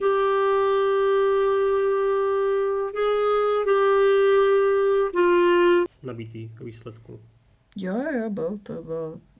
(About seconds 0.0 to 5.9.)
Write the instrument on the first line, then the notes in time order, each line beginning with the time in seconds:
clarinet
0.00 G4
2.93 G#4
3.65 G4
5.13 F4